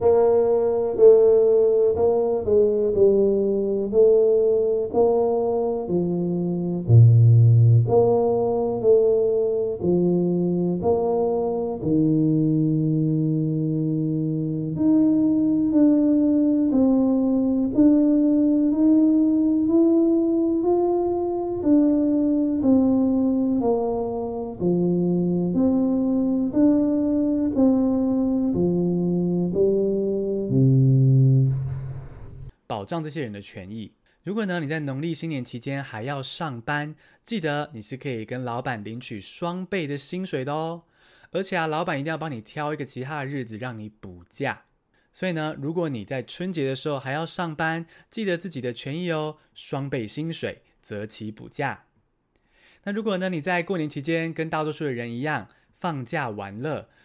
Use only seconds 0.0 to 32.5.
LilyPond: \new Staff \with { instrumentName = "tuba" } { \time 4/4 \tempo 4 = 61 ais4 a4 ais8 gis8 g4 | a4 ais4 f4 ais,4 | ais4 a4 f4 ais4 | dis2. dis'4 |
d'4 c'4 d'4 dis'4 | e'4 f'4 d'4 c'4 | ais4 f4 c'4 d'4 | c'4 f4 g4 c4 | }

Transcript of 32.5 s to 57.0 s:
保障这些人的权益。如果呢，你在农历新年期间还要上班，记得你是可以跟老板领取双倍的薪水的哦。而且啊，老板一定要帮你挑一个其他的日子让你补假。所以呢，如果你在春节的时候还要上班，记得自己的权益哦，双倍薪水，择期补假。那如果呢，你在过年期间跟大多数的人一样放假玩乐，